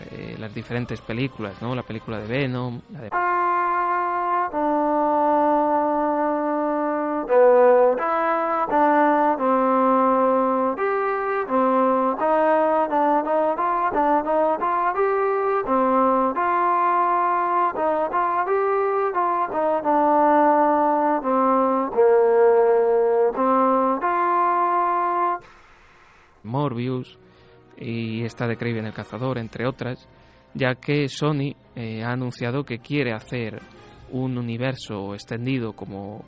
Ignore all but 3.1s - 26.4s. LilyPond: \new Staff \with { instrumentName = "trombone" } { \time 4/4 \tempo 4 = 86 f'2 d'2~ | d'2 b4 e'4 | d'4 c'2 g'4 | c'4 dis'4 d'8 dis'8 f'8 d'8 |
dis'8 f'8 g'4 c'4 f'4~ | f'4 dis'8 f'8 g'4 f'8 dis'8 | d'2 c'4 ais4~ | ais4 c'4 f'2 | }